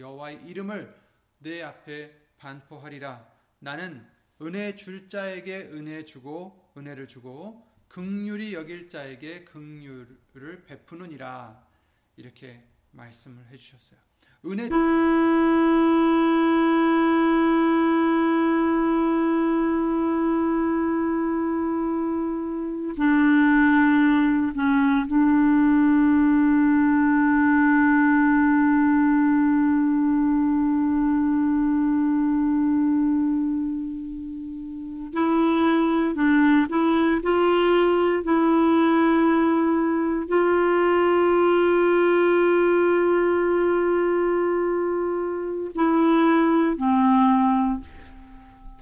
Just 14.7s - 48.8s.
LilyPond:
\new Staff \with { instrumentName = "clarinet" } { \time 4/4 \tempo 4 = 58 e'1~ | e'1 | d'4. cis'8 d'2~ | d'1~ |
d'2.~ d'8. e'16~ | e'8. d'8 e'8 f'4 e'4~ e'16~ | e'8. f'2.~ f'16~ | f'2 e'4 c'4 | }